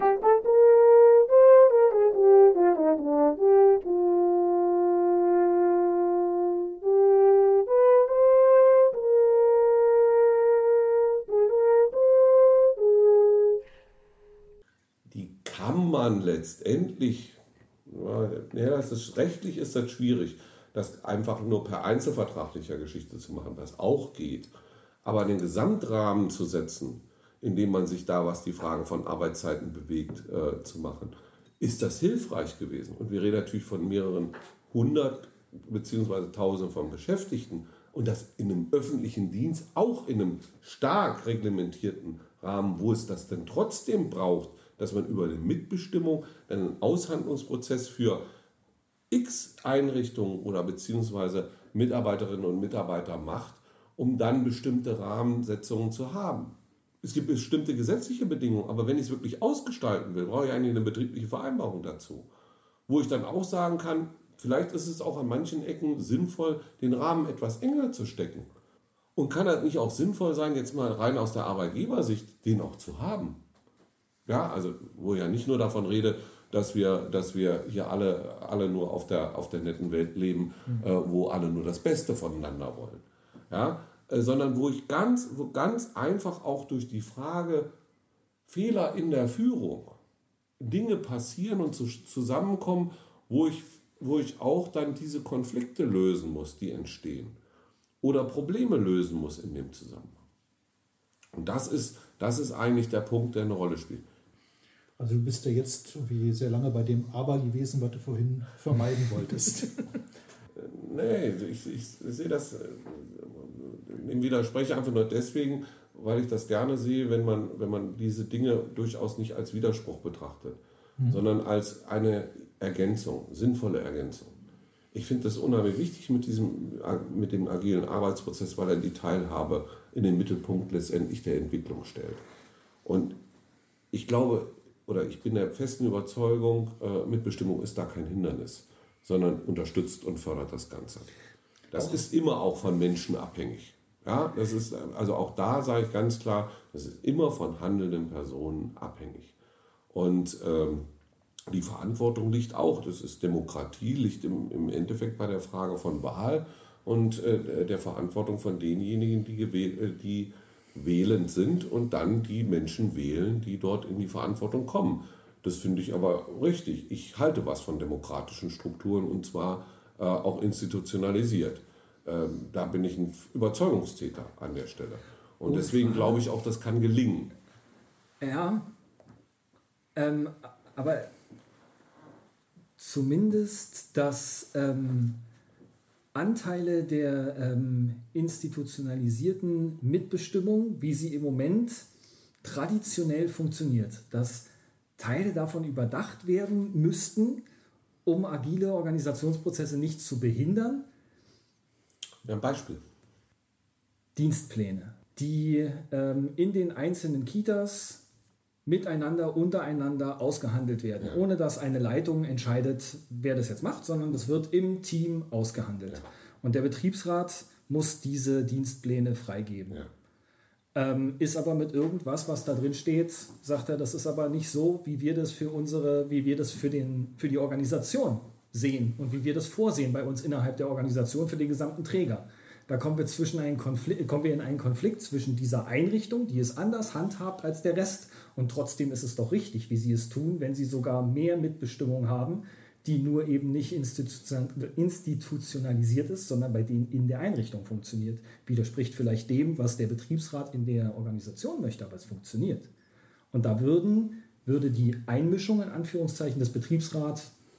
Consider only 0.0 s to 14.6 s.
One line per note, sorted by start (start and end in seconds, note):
0.00 0.21 G4
0.22 0.43 A4
0.44 1.28 A#4
1.28 1.70 C5
1.70 1.91 A#4
1.91 2.12 G#4
2.14 2.54 G4
2.54 2.75 F4
2.75 2.97 D#4
2.98 3.37 D4
3.37 3.80 G4
3.85 6.82 F4
6.82 7.67 G4
7.67 8.08 B4
8.08 8.93 C5
8.93 11.27 A#4
11.28 11.49 G#4
11.49 11.91 A#4
11.92 12.77 C5
12.77 13.62 G#4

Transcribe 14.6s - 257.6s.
die kann man letztendlich, ja, das ist, rechtlich ist das schwierig, das einfach nur per einzelvertraglicher Geschichte zu machen, was auch geht. Aber den Gesamtrahmen zu setzen, indem man sich da, was die Frage von Arbeitszeiten bewegt, äh, zu machen. Ist das hilfreich gewesen? Und wir reden natürlich von mehreren hundert beziehungsweise tausend von Beschäftigten und das in einem öffentlichen Dienst, auch in einem stark reglementierten Rahmen, wo es das denn trotzdem braucht, dass man über eine Mitbestimmung einen Aushandlungsprozess für x Einrichtungen oder beziehungsweise Mitarbeiterinnen und Mitarbeiter macht, um dann bestimmte Rahmensetzungen zu haben. Es gibt bestimmte gesetzliche Bedingungen, aber wenn ich es wirklich ausgestalten will, brauche ich eigentlich eine betriebliche Vereinbarung dazu. Wo ich dann auch sagen kann, vielleicht ist es auch an manchen Ecken sinnvoll, den Rahmen etwas enger zu stecken. Und kann das nicht auch sinnvoll sein, jetzt mal rein aus der Arbeitgebersicht, den auch zu haben? Ja, also wo ich ja nicht nur davon rede, dass wir, dass wir hier alle, alle nur auf der, auf der netten Welt leben, mhm. äh, wo alle nur das Beste voneinander wollen. Ja, äh, sondern wo ich ganz, wo ganz einfach auch durch die Frage Fehler in der Führung Dinge passieren und zusammenkommen, wo ich, wo ich auch dann diese Konflikte lösen muss, die entstehen. Oder Probleme lösen muss in dem Zusammenhang. Und das ist, das ist eigentlich der Punkt, der eine Rolle spielt. Also du bist ja jetzt irgendwie sehr lange bei dem Aber gewesen, was du vorhin vermeiden wolltest. nee, ich, ich, sehe das, ich widerspreche einfach nur deswegen, weil ich das gerne sehe, wenn man, wenn man diese Dinge durchaus nicht als Widerspruch betrachtet, mhm. sondern als eine Ergänzung, sinnvolle Ergänzung. Ich finde das unheimlich wichtig mit, diesem, mit dem agilen Arbeitsprozess, weil er die Teilhabe in den Mittelpunkt letztendlich der Entwicklung stellt. Und ich glaube, oder ich bin der festen Überzeugung, äh, Mitbestimmung ist da kein Hindernis sondern unterstützt und fördert das Ganze. Das ist immer auch von Menschen abhängig. Ja, das ist, also auch da sage ich ganz klar, das ist immer von handelnden Personen abhängig. Und ähm, die Verantwortung liegt auch, das ist Demokratie, liegt im, im Endeffekt bei der Frage von Wahl und äh, der Verantwortung von denjenigen, die, äh, die wählend sind und dann die Menschen wählen, die dort in die Verantwortung kommen. Das finde ich aber richtig. Ich halte was von demokratischen Strukturen und zwar äh, auch institutionalisiert. Ähm, da bin ich ein Überzeugungstäter an der Stelle. Und deswegen glaube ich auch, das kann gelingen. Ja, ähm, aber zumindest, dass ähm, Anteile der ähm, institutionalisierten Mitbestimmung, wie sie im Moment traditionell funktioniert, dass Teile davon überdacht werden müssten, um agile Organisationsprozesse nicht zu behindern. Ein Beispiel. Dienstpläne, die ähm, in den einzelnen Kitas miteinander, untereinander ausgehandelt werden, ja. ohne dass eine Leitung entscheidet, wer das jetzt macht, sondern das wird im Team ausgehandelt. Ja. Und der Betriebsrat muss diese Dienstpläne freigeben. Ja. Ähm, ist aber mit irgendwas, was da drin steht, sagt er, das ist aber nicht so, wie wir das für unsere, wie wir das für, den, für die Organisation sehen und wie wir das vorsehen bei uns innerhalb der Organisation für den gesamten Träger. Da kommen wir, zwischen einen Konflikt, kommen wir in einen Konflikt zwischen dieser Einrichtung, die es anders handhabt als der Rest Und trotzdem ist es doch richtig, wie sie es tun, wenn sie sogar mehr Mitbestimmung haben, die nur eben nicht institutionalisiert ist, sondern bei denen in der Einrichtung funktioniert. Widerspricht vielleicht dem, was der Betriebsrat in der Organisation möchte, aber es funktioniert. Und da würden, würde die Einmischung in Anführungszeichen des Betriebsrats